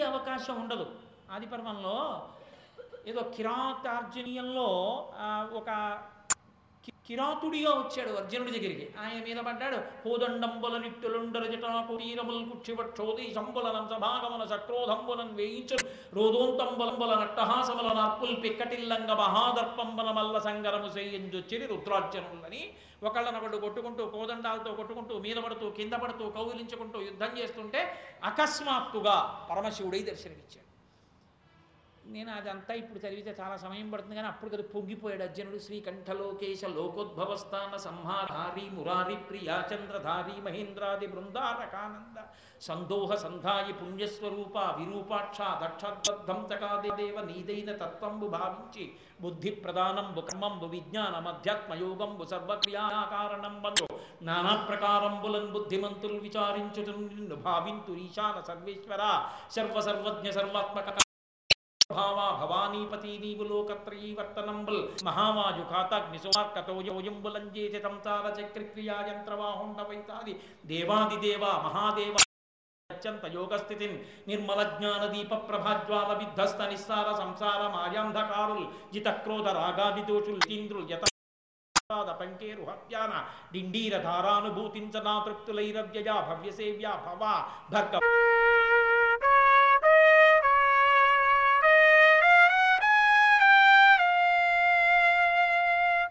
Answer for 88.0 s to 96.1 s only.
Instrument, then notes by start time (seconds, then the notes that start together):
trumpet
88.00 A#4
89.21 C#5
89.82 D#5
90.42 C#5
91.62 D#5
92.21 F5
92.49 F#5
92.80 G#5
93.40 G5
93.98 F5